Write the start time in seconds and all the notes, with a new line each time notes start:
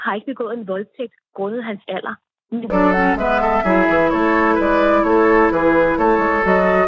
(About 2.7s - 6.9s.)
2.70 F#3 D4 A4 D5
2.92 C#4 F#5
3.15 G#3 B3 B4 E5
3.41 A4
3.64 F#3 E4 G#4
3.88 E3
4.10 A3 A4 C#5
4.54 G#3 B4 D5
5.03 A3 A4 C#5
5.51 E3 G#4 B4
5.97 A3 A4 C#5
6.18 G#3
6.43 F#3 F#4 D#5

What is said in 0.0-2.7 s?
har ikke begået en voldtægt grundet hans alder. Men